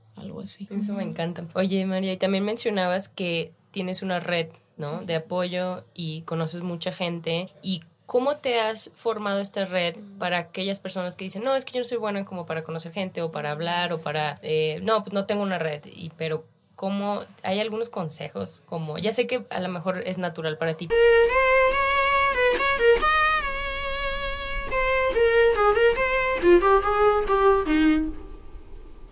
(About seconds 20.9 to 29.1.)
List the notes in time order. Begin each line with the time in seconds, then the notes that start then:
20.90 A#4
21.29 C5
21.71 C#5
22.34 B4
22.58 C#5
22.79 A#4
23.01 D#5
23.41 C#5
24.71 C5
25.14 A#4
25.55 G#4
25.75 A#4
25.96 C5
26.42 F4
26.61 G4
26.82 G#4
27.27 G4
27.66 D#4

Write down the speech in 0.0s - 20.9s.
algo así. Eso me encanta. Oye, María, y también mencionabas que tienes una red ¿no? De apoyo y conoces mucha gente. Y ¿Cómo te has formado esta red para aquellas personas que dicen, no, es que yo no soy buena como para conocer gente o para hablar o para, eh, no, pues no tengo una red, y, pero cómo hay algunos consejos, como ya sé que a lo mejor es natural para ti,